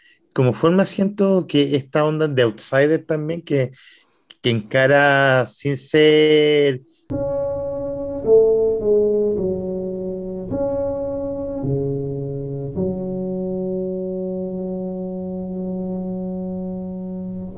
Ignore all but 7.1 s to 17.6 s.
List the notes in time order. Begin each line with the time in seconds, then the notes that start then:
7.10 C#4
8.24 A3
8.80 G#3
9.36 F#3
10.50 C#4
11.63 C#3
12.75 F#3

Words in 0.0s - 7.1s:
Como forma siento que esta onda de outsider también, que que encara sin ser,